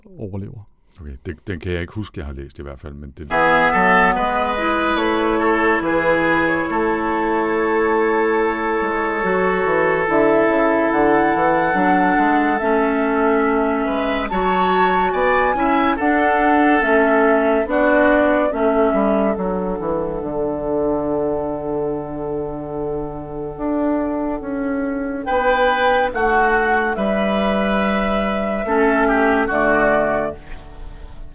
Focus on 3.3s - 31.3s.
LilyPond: <<
  \new Staff \with { instrumentName = "flute" } { \time 4/4 \tempo 4 = 71 e''4 dis''4 cis''4 b'8. cis''16~ | cis''1 | e''4 fis''2 e''4~ | e''4 a''4 gis''4 fis''4 |
e''4 d''4 e''4 fis''4~ | fis''1~ | fis''2 g''4 fis''4 | e''2. d''4 | }
  \new Staff \with { instrumentName = "oboe" } { \time 4/4 gis'8 a'8 b'4. a'8 gis'4 | a'1~ | a'1~ | a'8 b'8 cis''4 d''8 e''8 a'4~ |
a'4 fis'4 a'2~ | a'1~ | a'2 b'4 fis'4 | b'2 a'8 g'8 fis'4 | }
  \new Staff \with { instrumentName = "clarinet" } { \time 4/4 b4. e'2~ e'8~ | e'2. fis'4 | e'2 d'4 cis'4~ | cis'4 fis'4. e'8 d'4 |
cis'4 d'4 cis'4 d'4~ | d'1~ | d'1~ | d'2 cis'4 a4 | }
  \new Staff \with { instrumentName = "bassoon" } { \time 4/4 e8 fis8 gis4 a4 e4 | a2~ a8 gis8 fis8 e8 | d8 cis8 d8 e8 fis8 gis8 a4~ | a8 gis8 fis4 b8 cis'8 d'4 |
a4 b4 a8 g8 fis8 e8 | d1 | d'4 cis'4 b4 a4 | g2 a4 d4 | }
>>